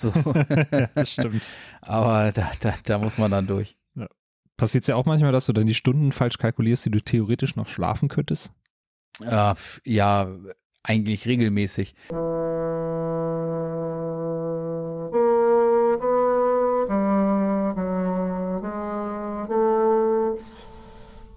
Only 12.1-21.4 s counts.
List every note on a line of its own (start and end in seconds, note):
12.10 15.11 E3
15.11 15.98 A#3
15.99 16.86 B3
16.87 17.74 G3
17.75 18.61 F#3
18.61 19.48 G#3
19.48 20.35 A3